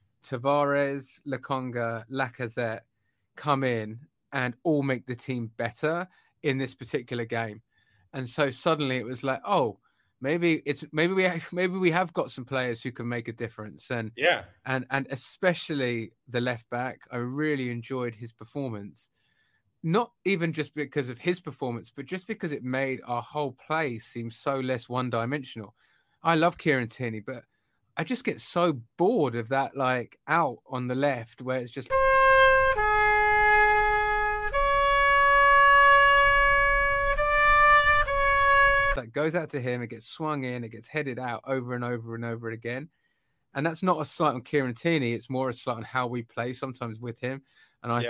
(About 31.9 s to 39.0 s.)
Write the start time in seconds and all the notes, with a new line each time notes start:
31.90 C5
32.75 G#4
34.52 C#5
37.16 D5
38.06 C#5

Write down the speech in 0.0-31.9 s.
Tavares, Lokonga, Lacazette come in and all make the team better in this particular game. And so suddenly it was like, oh, maybe it's maybe we maybe we have got some players who can make a difference. And yeah. and and especially the left back. I really enjoyed his performance not even just because of his performance but just because it made our whole play seem so less one dimensional i love kieran tierney but i just get so bored of that like out on the left where it's just